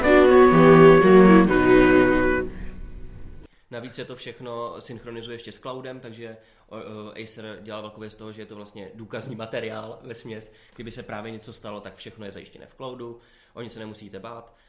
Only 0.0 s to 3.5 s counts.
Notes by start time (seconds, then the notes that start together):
0.00 B3 D4 F#4 D5
0.29 B3 C#5
0.51 E3 G4
1.01 F#3 A#3 F#4
1.26 E4
1.47 B2 F#3 D#4 B4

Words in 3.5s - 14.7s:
Navíc se to všechno synchronizuje ještě s cloudem, takže Acer dělal velkou věc z toho, že je to vlastně důkazní materiál ve směs. Kdyby se právě něco stalo, tak všechno je zajištěné v cloudu, oni se nemusíte bát.